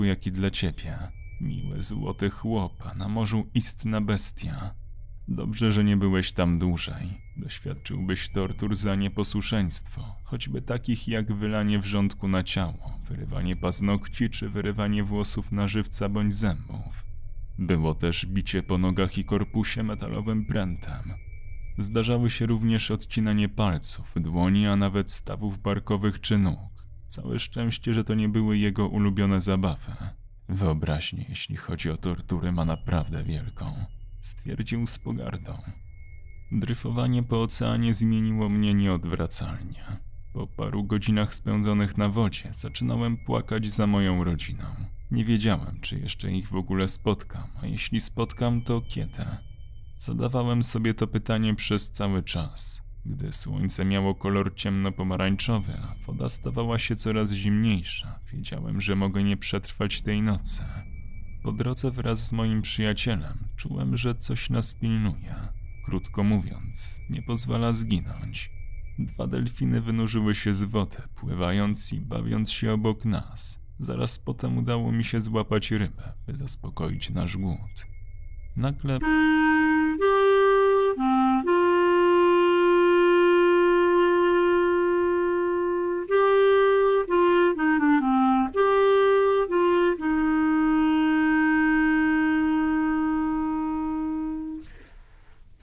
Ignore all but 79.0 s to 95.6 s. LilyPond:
\new Staff \with { instrumentName = "clarinet" } { \time 4/4 \tempo 4 = 123 dis'2 g'2 | c'4 f'2.~ | f'1~ | f'2~ f'8 g'4.~ |
g'8 f'4 dis'8 d'8 c'4 g'8~ | g'4. f'4 dis'4.~ | dis'1~ | dis'1 | }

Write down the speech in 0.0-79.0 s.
jak i dla ciebie. Miły, złoty chłop, a na morzu istna bestia. Dobrze, że nie byłeś tam dłużej. Doświadczyłbyś tortur za nieposłuszeństwo, choćby takich jak wylanie wrzątku na ciało, wyrywanie paznokci czy wyrywanie włosów na żywca bądź zębów. Było też bicie po nogach i korpusie metalowym prętem. Zdarzały się również odcinanie palców, dłoni, a nawet stawów barkowych czy nóg. Całe szczęście, że to nie były jego ulubione zabawy. Wyobraźnię, jeśli chodzi o tortury, ma naprawdę wielką, stwierdził z pogardą. Dryfowanie po oceanie zmieniło mnie nieodwracalnie. Po paru godzinach spędzonych na wodzie zaczynałem płakać za moją rodziną. Nie wiedziałem, czy jeszcze ich w ogóle spotkam, a jeśli spotkam, to kiedy. Zadawałem sobie to pytanie przez cały czas. Gdy słońce miało kolor ciemno-pomarańczowy, a woda stawała się coraz zimniejsza, wiedziałem, że mogę nie przetrwać tej nocy. Po drodze wraz z moim przyjacielem czułem, że coś nas pilnuje. Krótko mówiąc, nie pozwala zginąć. Dwa delfiny wynurzyły się z wody, pływając i bawiąc się obok nas. Zaraz potem udało mi się złapać rybę, by zaspokoić nasz głód. Nagle